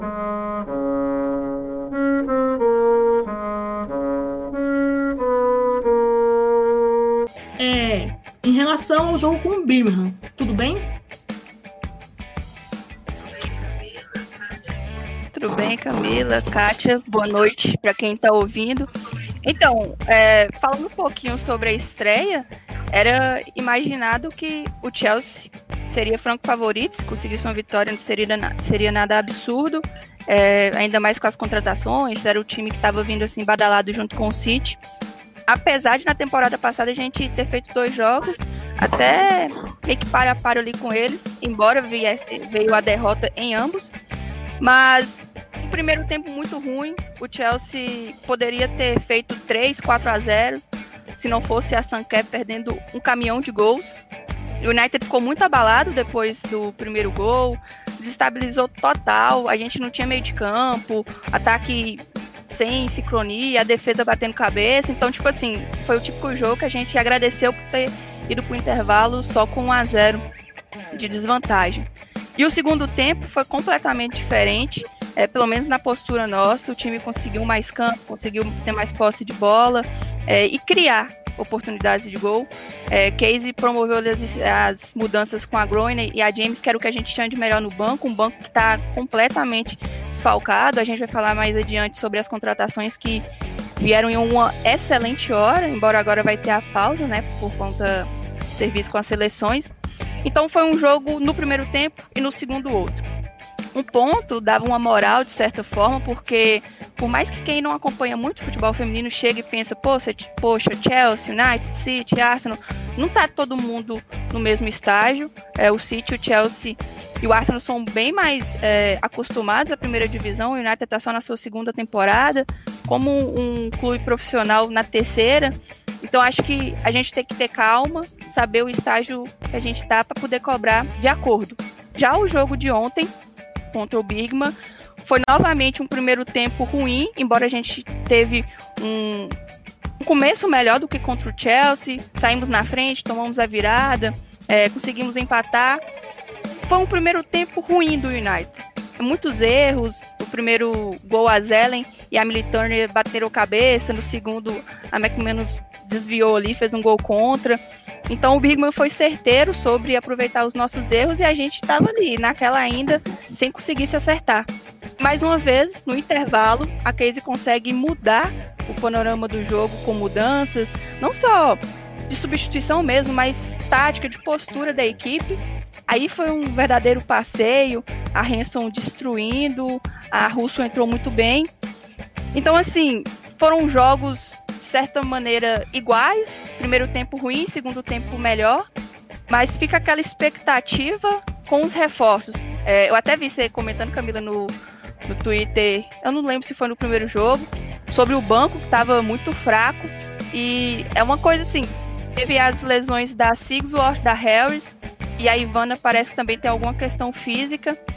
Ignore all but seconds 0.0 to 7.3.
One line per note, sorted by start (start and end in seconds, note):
0.00 0.65 G#3
0.65 1.90 C#3
1.90 2.22 C#4
2.26 2.58 C4
2.58 3.23 A#3
3.25 3.87 G#3
3.87 4.51 C#3
4.51 5.16 C#4
5.17 5.82 B3
5.82 7.27 A#3